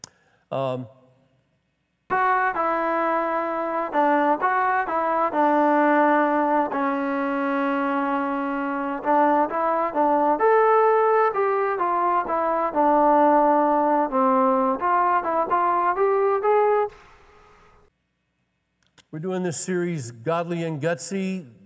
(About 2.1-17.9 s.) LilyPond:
\new Staff \with { instrumentName = "trombone" } { \time 4/4 \tempo 4 = 130 fis'4 e'2. | d'4 fis'4 e'4 d'4~ | d'2 cis'2~ | cis'2. d'4 |
e'4 d'4 a'2 | g'4 f'4 e'4 d'4~ | d'2 c'4. f'8~ | f'8 e'8 f'4 g'4 gis'4 | }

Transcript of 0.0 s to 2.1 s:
Um,